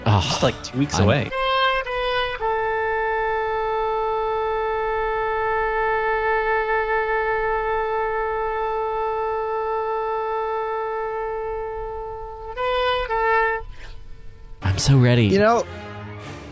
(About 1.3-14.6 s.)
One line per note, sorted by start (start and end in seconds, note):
1.30 1.84 C5
1.84 2.38 B4
2.39 12.55 A4
12.55 13.08 B4
13.08 13.62 A4